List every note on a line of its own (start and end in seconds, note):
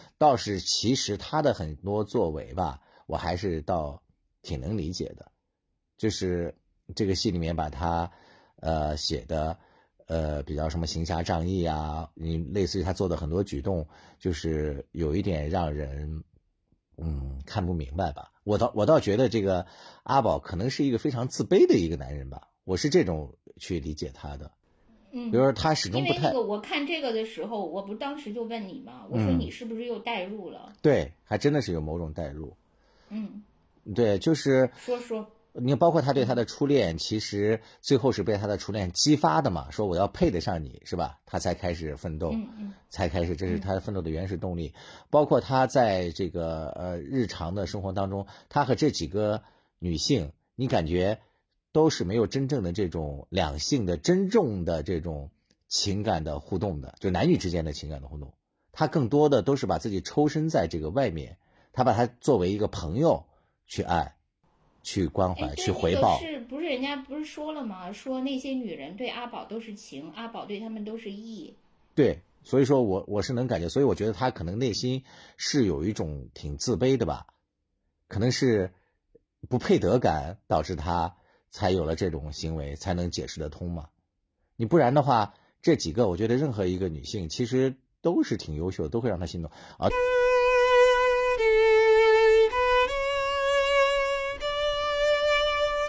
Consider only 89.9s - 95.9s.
89.90 91.37 B4
91.37 92.49 A4
92.51 92.87 B4
92.87 94.37 C#5
94.41 95.89 D5